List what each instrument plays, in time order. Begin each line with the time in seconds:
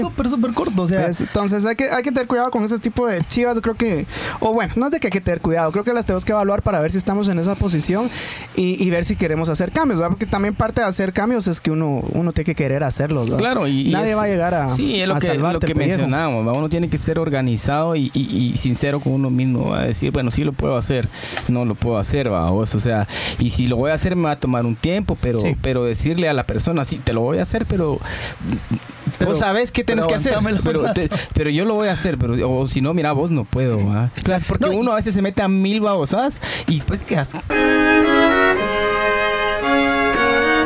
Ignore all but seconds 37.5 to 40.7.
37.50 double bass C4, cello D#4, trumpet G#4, violin G#5
38.02 double bass C#4, cello E4, violin E5
38.27 cello F#4, trumpet A#4
38.54 double bass G#3, cello G#4, trumpet C5, violin D#5
39.61 double bass C#4, trumpet C#5, violin F5
40.14 double bass A#3, cello C#4, violin F#5
40.42 cello D#4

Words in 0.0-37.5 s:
súper, súper corto. O sea. Entonces hay que, hay que tener cuidado con ese tipo de chivas. Yo creo que, o bueno, no es de que hay que tener cuidado, creo que las tenemos que evaluar para ver si estamos en esa posición y, y ver si queremos hacer cambios, ¿verdad? Porque también parte de hacer cambios es que uno, uno que querer hacerlos, ¿verdad? Claro, y, Nadie es- va a llegar a, Sí, es lo que, lo que. ¿va? Uno tiene que ser organizado y, y- y sincero con uno mismo. A decir, bueno, sí lo puedo hacer, no lo puedo hacer, ¿va? O sea, y si lo voy a hacer me va a tomar un tiempo, pero, Sí. pero decirle a la persona, sí, te lo voy a hacer, pero. Pero- vos sabés qué tenés que hacer, pero, te- pero yo lo voy a hacer, pero o si no, mira, vos no puedo, ¿va? Claro, porque No, uno a veces se mete a mil babosas y después quedas